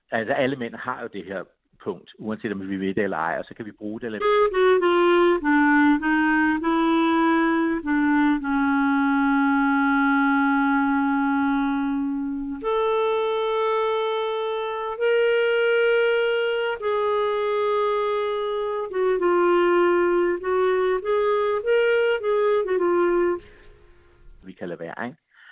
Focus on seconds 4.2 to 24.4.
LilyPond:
\new Staff \with { instrumentName = "clarinet" } { \time 4/4 \tempo 4 = 100 gis'8 fis'8 f'4 d'4 dis'4 | e'2 d'4 cis'4~ | cis'1~ | cis'2 a'2~ |
a'2 ais'2~ | ais'4 gis'2.~ | gis'8 fis'8 f'2 fis'4 | gis'4 ais'4 gis'8. fis'16 f'4 | }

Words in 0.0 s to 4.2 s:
Altså, alle mænd har jo det her punkt, uanset om vi ved det eller ej, og så kan vi bruge det, eller